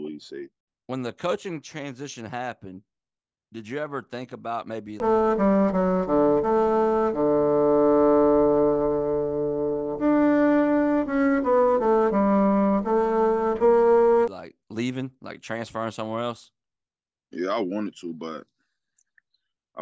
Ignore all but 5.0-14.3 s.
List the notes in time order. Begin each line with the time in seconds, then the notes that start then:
5.00 A3
5.37 G3
5.72 F#3
6.06 D3
6.42 A3
7.12 D3
9.98 D4
11.06 C#4
11.43 B3
11.79 A3
12.10 G3
12.83 A3
13.59 A#3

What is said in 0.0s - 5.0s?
what he say. When the coaching transition happened, did you ever think about maybe